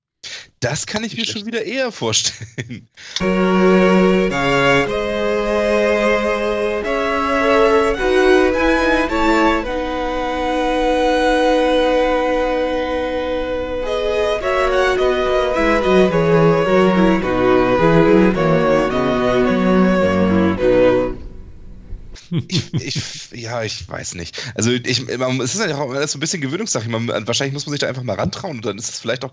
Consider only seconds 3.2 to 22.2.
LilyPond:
<<
  \new Staff \with { instrumentName = "violin" } { \time 4/4 \tempo 4 = 107 cis''2 f''4 dis''4~ | dis''2~ dis''8 e''4.~ | e''8 fis''4 gis''4 a''4 fis''8~ | fis''1~ |
fis''2. dis''4 | e''8 fis''8 dis''4 e''8 dis''8 cis''4~ | cis''4 b'2 cis''4 | dis''4 cis''2 b'4 | }
  \new Staff \with { instrumentName = "violin" } { \time 4/4 ais'2 cis''4 c''4~ | c''2~ c''8 cis''4.~ | cis''8 b'2 cis''4 b'8~ | b'1~ |
b'1 | cis''4 b'2. | ais'4 fis'4 gis'4 fis'4~ | fis'2~ fis'8 e'8 dis'4 | }
  \new Staff \with { instrumentName = "viola" } { \time 4/4 fis'2 gis'2~ | gis'2.~ gis'8 a'8~ | a'8 fis'4 e'8 dis'8 e'4 dis'8~ | dis'1~ |
dis'2. gis'4 | fis'2 e'8 fis'8 gis'4 | fis'8 e'8 dis'4 e'4 ais4 | b2 ais4 fis4 | }
  \new Staff \with { instrumentName = "cello" } { \time 4/4 fis2 cis4 gis4~ | gis2~ gis8 cis'4.~ | cis'8 dis'4 e'4 a4 b8~ | b1~ |
b1 | ais4 b8 ais8 gis8 fis8 e4 | fis4 b,4 e8 fis8 e8 dis8 | cis8 b,8 fis4 fis,4 b,4 | }
>>